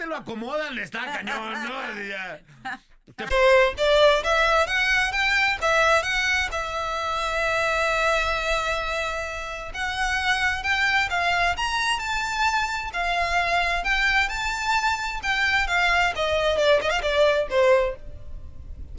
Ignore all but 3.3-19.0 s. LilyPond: \new Staff \with { instrumentName = "violin" } { \time 4/4 \tempo 4 = 131 c''4 d''4 e''4 fis''4 | g''4 e''4 fis''4 e''4~ | e''1~ | e''2 fis''2 |
g''4 f''4 ais''4 a''4~ | a''4 f''2 g''4 | a''2 g''4 f''4 | dis''4 d''8 dis''16 f''16 d''4 c''4 | }